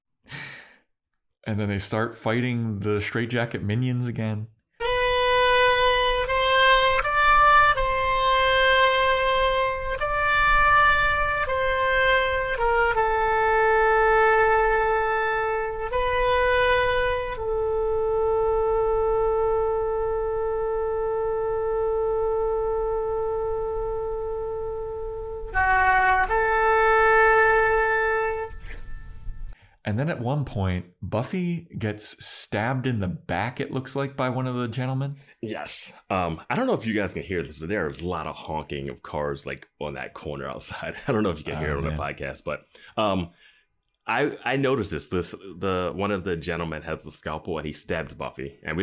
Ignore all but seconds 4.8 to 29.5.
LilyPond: \new Staff \with { instrumentName = "oboe" } { \time 4/4 \tempo 4 = 81 b'2 c''4 d''4 | c''2. d''4~ | d''4 c''4. ais'8 a'4~ | a'2. b'4~ |
b'4 a'2.~ | a'1~ | a'1 | fis'4 a'2. | }